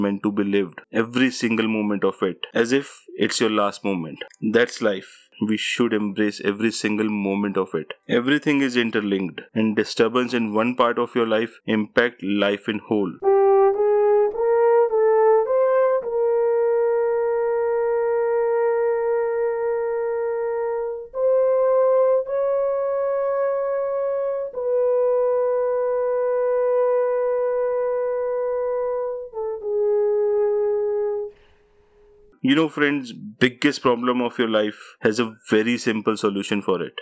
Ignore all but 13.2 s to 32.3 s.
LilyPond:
\new Staff \with { instrumentName = "horn" } { \time 4/4 \tempo 4 = 106 g'4 gis'4 ais'4 a'4 | c''4 ais'2.~ | ais'1~ | ais'2 c''2 |
cis''1 | b'1~ | b'1~ | b'8 a'8 gis'2. | }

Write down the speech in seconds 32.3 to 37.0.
You know friends, biggest problem of your life has a very simple solution for it.